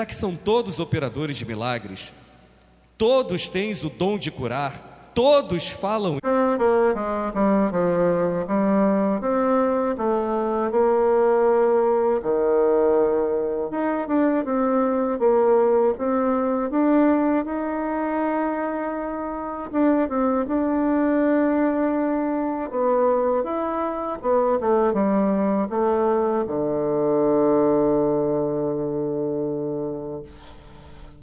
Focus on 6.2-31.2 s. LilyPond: \new Staff \with { instrumentName = "bassoon" } { \time 4/4 \tempo 4 = 80 c'8 ais8 gis8 g8 f4 g4 | c'4 a4 ais2 | dis2 dis'8 d'8 c'4 | ais4 c'4 d'4 dis'4~ |
dis'2 d'8 c'8 d'4~ | d'2 b4 e'4 | b8 a8 g4 a4 d4~ | d1 | }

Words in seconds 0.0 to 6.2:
que são todos operadores de milagres? Todos têm o dom de curar? Todos falam